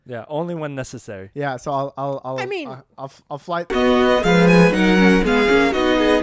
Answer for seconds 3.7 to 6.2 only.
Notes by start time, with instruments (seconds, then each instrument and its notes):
3.70 cello B3, viola B3, violin F#4 D#5
4.22 cello F3, viola G#3, violin B4 F5
4.47 violin G#5
4.71 cello F#3, viola D#4, violin A#4 F#5
4.97 viola C#4
5.23 cello G#3, viola B3, violin G#4 F5
5.47 cello A#3, viola C#4
5.72 cello B3, viola D#4, violin F#4 D#5
5.98 violin G#4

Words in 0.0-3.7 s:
yeah. Only when necessary. Yeah, so I'll I'll, I'll I mean- I'll, I'll, I'll fly.